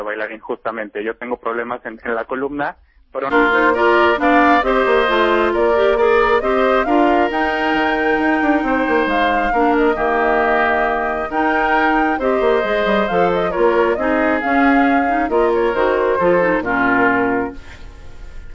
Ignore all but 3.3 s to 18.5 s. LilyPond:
<<
  \new Staff \with { instrumentName = "flute" } { \time 4/4 \tempo 4 = 135 ais'8 c''8 d''4 f''4 dis''4~ | dis''4 d''4 ais'4 dis''4 | f''4 g''2.~ | g''4 f''4. dis''4.~ |
dis''2 g''2 | dis''2 f''8 dis''8 cis''4 | dis''4 f''2 dis''8 cis''8 | c''2 ais'2 | }
  \new Staff \with { instrumentName = "oboe" } { \time 4/4 f'4 ais'4 d''4 c''4~ | c''4 ais'4 d''4 c''4 | ais'1 | c''2 ais'4 g'4~ |
g'2 ais'2 | c''2. ais'4 | gis'2. ais'4~ | ais'4 a'4 f'2 | }
  \new Staff \with { instrumentName = "clarinet" } { \time 4/4 d'8 dis'8 f'4 d'4 g'4 | f'4. g'8 gis'4 g'4 | f'4 dis'2.~ | dis'2 d'4 ais4~ |
ais2 dis'2 | g'4 gis'4 a'4 f'4 | dis'4 cis'4. dis'8 f'4 | fis'4 f'8 dis'8 cis'2 | }
  \new Staff \with { instrumentName = "bassoon" } { \time 4/4 ais2 b4 c'8 ais8 | a4 ais2 c'4 | d'4 dis'4 dis4 dis'8 d'8 | c'8 ais8 gis4 ais4 dis4~ |
dis2 dis'2 | c'8 ais8 gis8 g8 f4 ais4 | c'4 cis'2 ais4 | dis4 f4 ais,2 | }
>>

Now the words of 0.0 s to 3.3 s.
bailarín justamente. Yo tengo problemas en, en la columna, pero